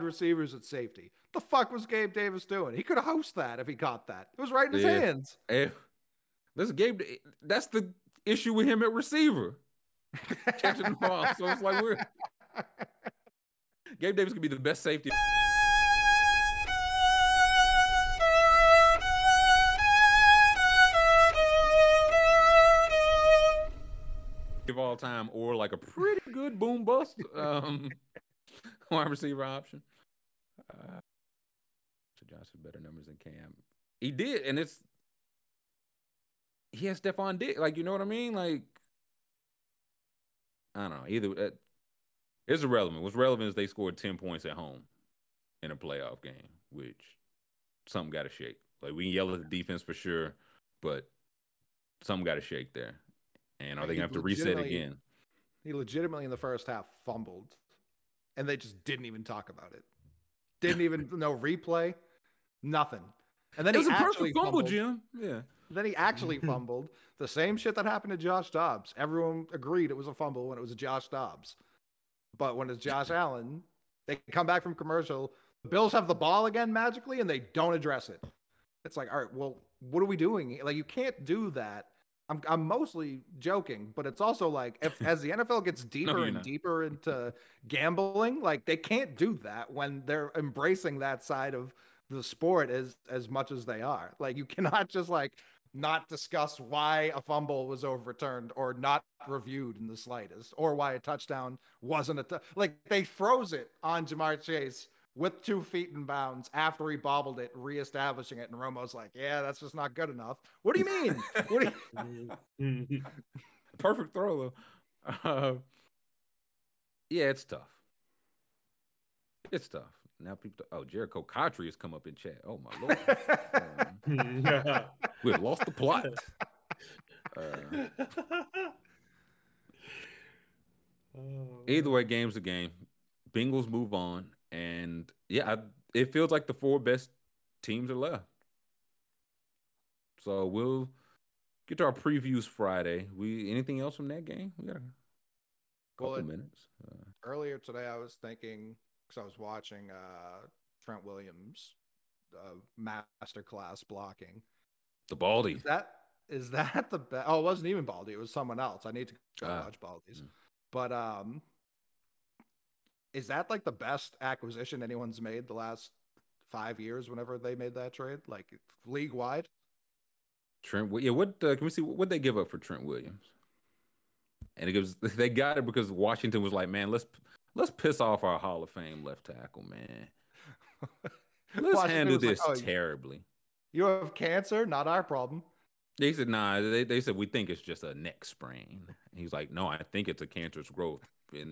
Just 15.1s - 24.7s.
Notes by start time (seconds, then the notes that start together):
15.10 G#5
16.67 F#5
18.19 E5
19.01 F#5
19.78 G#5
20.55 F#5
20.93 E5
21.34 D#5
22.11 E5
22.89 D#5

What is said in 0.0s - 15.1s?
receivers at safety. The fuck was Gabe Davis doing? He could have hosted that if he caught that. It was right in his Yeah. hands. Hey, this Gabe, that's the issue with him at receiver, catching the ball. So it's like we're Gabe Davis could be the best safety